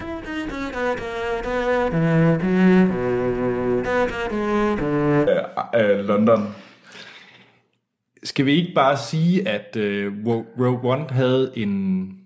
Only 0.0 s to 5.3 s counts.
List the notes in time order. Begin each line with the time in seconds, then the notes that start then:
0.00 E4
0.24 D#4
0.49 C#4
0.73 B3
0.98 A#3
1.44 B3
1.91 E3
2.42 F#3
2.89 B2
3.84 B3
4.09 A#3
4.30 G#3
4.79 D3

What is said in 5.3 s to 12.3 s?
øh, øh, London? Skal vi ikke bare sige, at øh, Ro- Rogue One havde en,